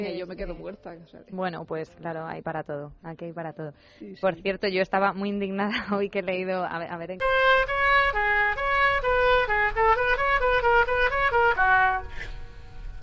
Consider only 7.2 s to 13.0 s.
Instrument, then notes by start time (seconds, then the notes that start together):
oboe
7.20 C5
7.67 C#5
8.13 G#4
8.56 C#5
9.02 B4
9.48 G#4
9.75 A4
9.96 B4
10.17 C#5
10.40 B4
10.62 A#4
10.87 B4
11.10 C#5
11.31 A#4
11.56 F#4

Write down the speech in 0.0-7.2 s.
Sí, y yo me quedo sí. muerta. o sea, Bueno, pues claro, hay para todo, aquí hay para todo. Sí, sí. Por cierto, yo estaba muy indignada hoy que he leído, a ver, a ver en